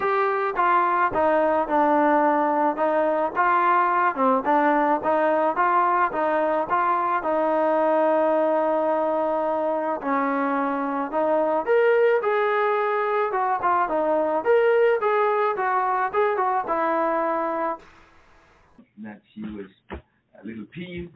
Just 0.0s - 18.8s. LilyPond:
\new Staff \with { instrumentName = "trombone" } { \time 4/4 \tempo 4 = 108 g'4 f'4 dis'4 d'4~ | d'4 dis'4 f'4. c'8 | d'4 dis'4 f'4 dis'4 | f'4 dis'2.~ |
dis'2 cis'2 | dis'4 ais'4 gis'2 | fis'8 f'8 dis'4 ais'4 gis'4 | fis'4 gis'8 fis'8 e'2 | }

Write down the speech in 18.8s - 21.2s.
that she was a little peeved,